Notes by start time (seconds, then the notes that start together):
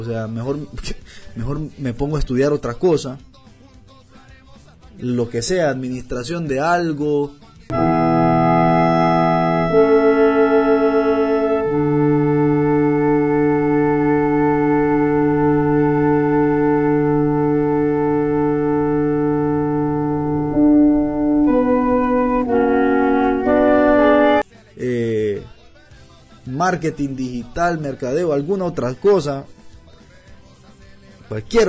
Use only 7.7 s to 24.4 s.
7.70 B3 G#4 E5
7.77 E3
9.68 A3 C#4 A4
11.64 D3 D4 F#5
20.52 D4
21.45 B3 B4
22.46 A#3 C#4 F#4
23.43 B3 D4 D5
23.97 G#4